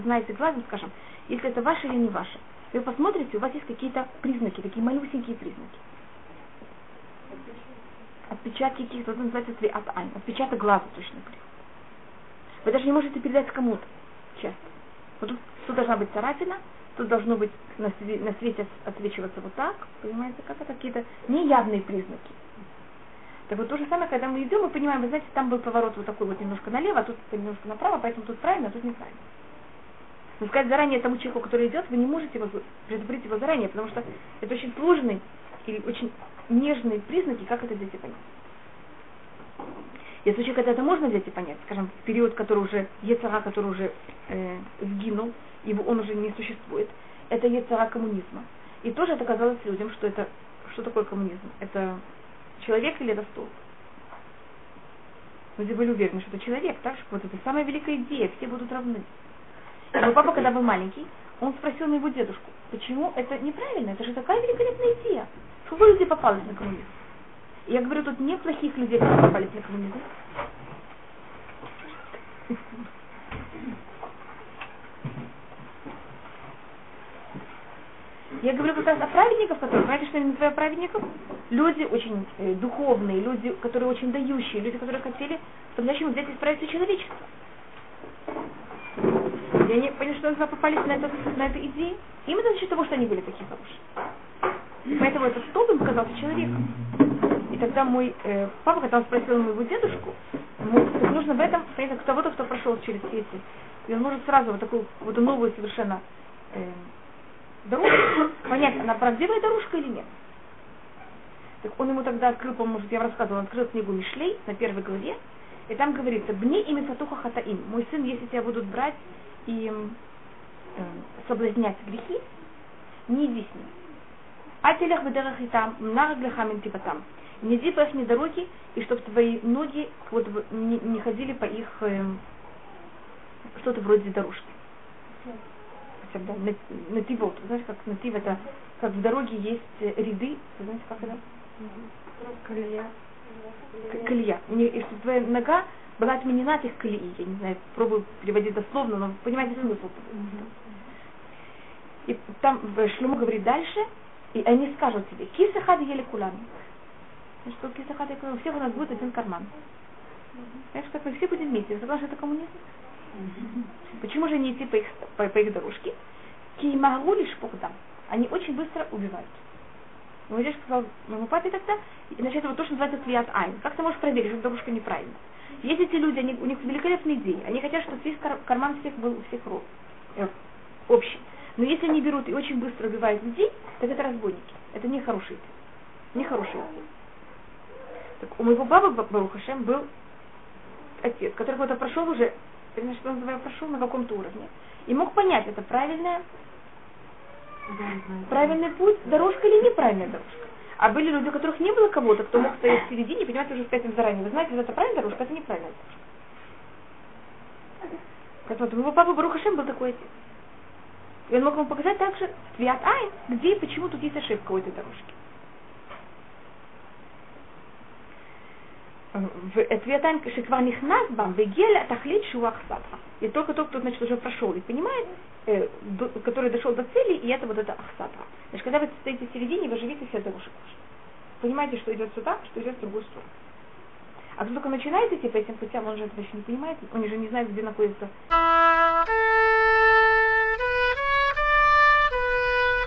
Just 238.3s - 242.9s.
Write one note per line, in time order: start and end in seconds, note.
238.30 239.06 E4
239.07 240.59 A4
240.59 240.95 B4
240.95 241.33 C#5
241.36 242.11 D5
242.11 242.86 B4